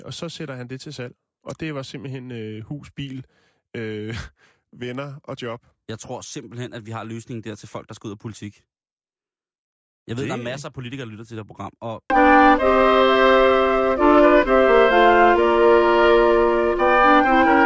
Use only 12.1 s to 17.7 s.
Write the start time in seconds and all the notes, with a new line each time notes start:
12.10 B3 D4 D5 G5
12.57 C4 G4 C5 D#5
13.06 E5
13.96 D4 F4 A4 D5
14.22 B4
14.44 C4 G4 C5 E5
14.67 A#3
14.89 A3 F4 F5
15.34 A#3 A#4 D5
16.77 B3 D5 G5
17.02 D4
17.23 C4 E4 C5
17.45 C#4 A#4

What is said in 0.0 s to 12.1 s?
Og så sætter han det til salg. Og det var simpelthen øh, hus, bil, øh, venner og job. Jeg tror simpelthen, at vi har løsningen der til folk, der skal ud af politik. Jeg ved, Det- der er masser af politikere, der lytter til det her program, og